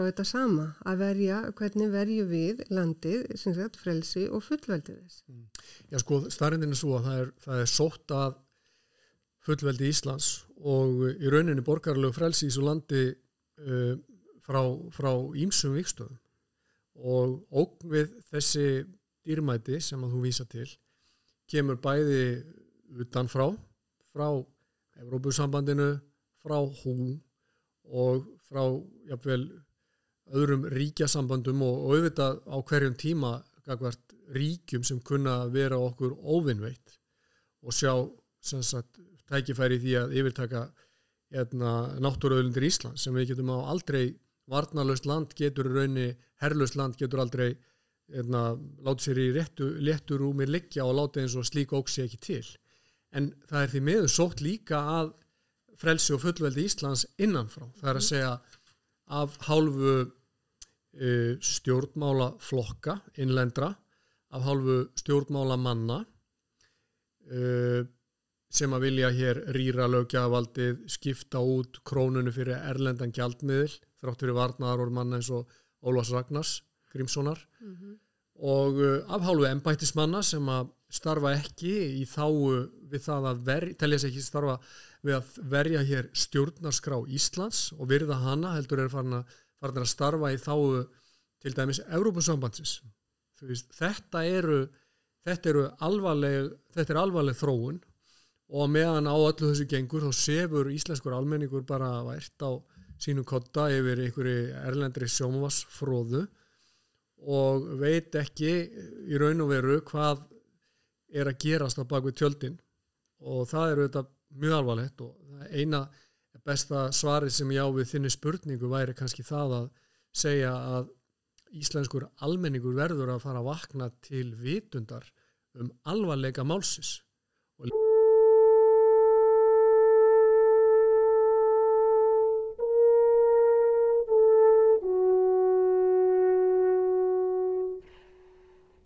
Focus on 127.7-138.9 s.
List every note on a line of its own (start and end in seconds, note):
127.70 132.58 A4
132.59 134.07 A#4
134.07 134.81 A4
134.81 137.81 F#4